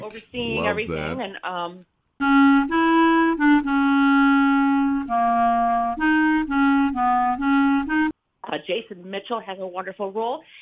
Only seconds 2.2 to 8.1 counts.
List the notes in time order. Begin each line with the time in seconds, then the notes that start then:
2.20 C#4
2.68 E4
3.37 D4
3.63 C#4
5.08 A#3
5.97 D#4
6.47 C#4
6.92 B3
7.37 C#4
7.85 D#4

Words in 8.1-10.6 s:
uh, Jason Mitchell has a wonderful role.